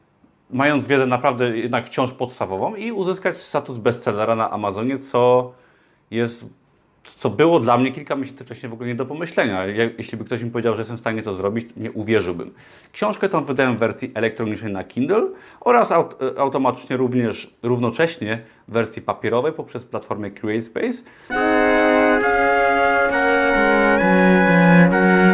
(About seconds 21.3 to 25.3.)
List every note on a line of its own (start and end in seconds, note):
21.30 22.21 C4
21.30 22.20 D#4
21.30 23.12 G#4
21.30 22.20 F#5
22.21 23.09 C#4
22.21 25.34 C#4
22.21 23.11 F5
23.09 23.54 A#3
23.09 24.00 A#4
23.09 23.97 F#5
23.55 24.00 G#3
23.97 24.46 F#3
23.97 24.89 B4
23.97 24.87 G#5
24.47 24.91 F3
24.91 25.34 F#3
24.91 25.34 A#4
24.91 25.34 F#5